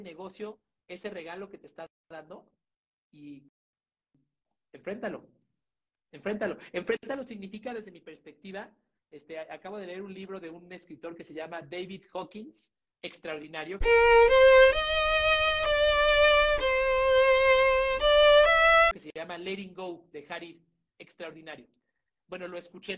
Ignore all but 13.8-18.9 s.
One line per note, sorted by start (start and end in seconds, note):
13.83 14.28 A#4
14.28 14.72 C5
14.72 15.65 D#5
15.65 16.58 D5
16.59 17.99 C5
18.00 18.45 D5
18.45 18.91 E5